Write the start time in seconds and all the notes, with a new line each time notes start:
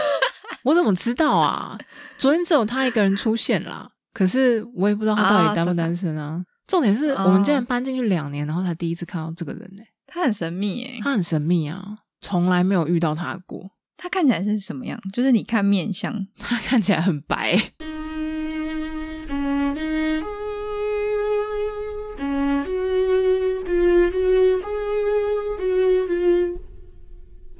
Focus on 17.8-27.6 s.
17.80 D#4
19.28 C#4
19.76 D#4
20.21 G#4
22.18 C#4
22.64 F#4
23.66 F4
24.11 F#4
24.62 G#4
25.58 F#4
26.07 F4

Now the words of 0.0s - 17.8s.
我怎么知道啊？昨天只有他一个人出现啦，可是我也不知道他到底单不单身啊。啊重点是我们竟然搬进去两年，然后才第一次看到这个人呢、欸。他很神秘诶、欸、他很神秘啊，从来没有遇到他过。他看起来是什么样？就是你看面相， 他看起来很白，